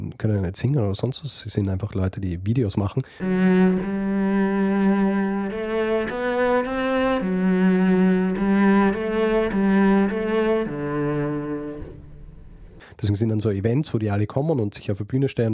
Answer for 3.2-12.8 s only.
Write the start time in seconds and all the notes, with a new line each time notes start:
3.20 F#3
3.83 G3
5.50 A3
6.09 B3
6.64 C4
7.21 F#3
8.37 G3
8.93 A3
9.52 G3
10.09 A3
10.65 D3